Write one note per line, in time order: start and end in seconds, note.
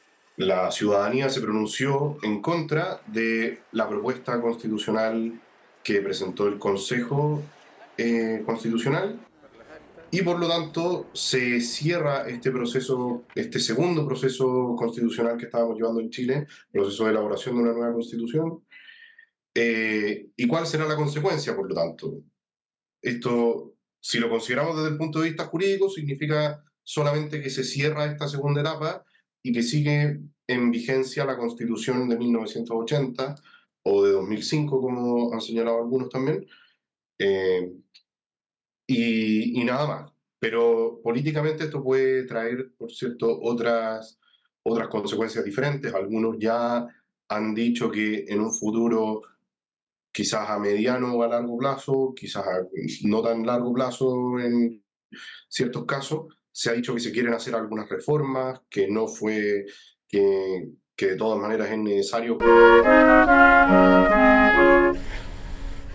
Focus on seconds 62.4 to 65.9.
62.40 62.83 A#3
62.40 62.83 F4
62.40 62.82 A#4
62.40 62.83 C#5
62.82 63.24 C4
62.82 63.27 D#4
62.82 63.03 G#4
62.82 63.25 D#5
63.06 63.26 F#4
63.24 63.66 C#4
63.24 64.11 C#4
63.24 63.66 F4
63.24 63.67 F5
63.66 64.07 F#3
63.66 64.08 A#4
63.66 64.52 D#5
64.07 64.49 G#3
64.07 64.53 C4
64.07 64.94 G#4
64.52 64.94 C#3
64.52 64.95 F4
64.52 64.95 C#5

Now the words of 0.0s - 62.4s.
la ciudadanía se pronunció en contra de la propuesta constitucional que presentó el Consejo eh, Constitucional y por lo tanto se cierra este proceso, este segundo proceso constitucional que estábamos llevando en Chile, proceso de elaboración de una nueva constitución. Eh, ¿Y cuál será la consecuencia, por lo tanto? Esto, si lo consideramos desde el punto de vista jurídico, significa solamente que se cierra esta segunda etapa y que sigue en vigencia la constitución de 1980 o de 2005, como han señalado algunos también. Eh, y, nada más. Pero políticamente esto puede traer, por cierto, otras, otras consecuencias diferentes. Algunos ya han dicho que en un futuro, quizás a mediano o a largo plazo, quizás a no tan largo plazo en ciertos casos, se ha dicho que se quieren hacer algunas reformas, que no fue, que, que de todas maneras es necesario